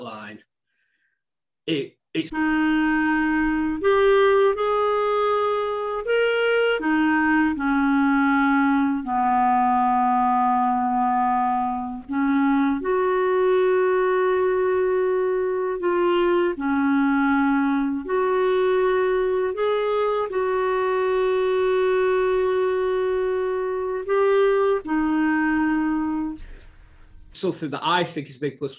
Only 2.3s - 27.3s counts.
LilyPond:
\new Staff \with { instrumentName = "clarinet" } { \time 4/4 \tempo 4 = 80 dis'2 g'4 gis'4~ | gis'4 ais'4 dis'4 cis'4~ | cis'4 b2.~ | b4 cis'4 fis'2~ |
fis'2 f'4 cis'4~ | cis'4 fis'2 gis'4 | fis'1~ | fis'4 g'4 dis'2 | }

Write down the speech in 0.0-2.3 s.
line. It it's